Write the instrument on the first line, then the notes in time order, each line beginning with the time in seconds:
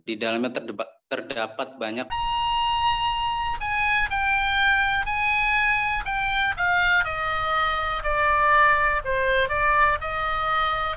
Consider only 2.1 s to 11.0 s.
oboe
2.10 A#5
3.60 G#5
4.10 G5
5.05 G#5
6.05 G5
6.57 F5
7.04 D#5
8.03 D5
9.04 C5
9.49 D5
10.00 D#5